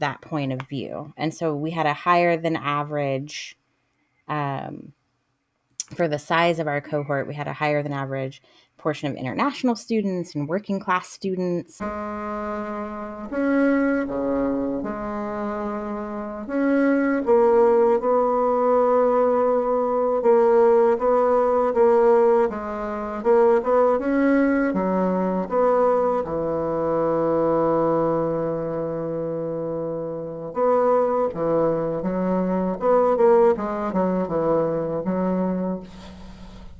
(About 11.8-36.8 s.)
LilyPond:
\new Staff \with { instrumentName = "bassoon" } { \time 4/4 \tempo 4 = 80 gis2 cis'4 cis4 | gis2~ gis16 cis'4 ais8.~ | ais16 b2. ais8.~ | ais16 b4 ais4 gis4 ais8 b16~ |
b16 cis'4 fis4 b4 e8.~ | e1~ | e4 b4 e4 fis4 | b8 ais8 gis8 fis8 e4 fis4 | }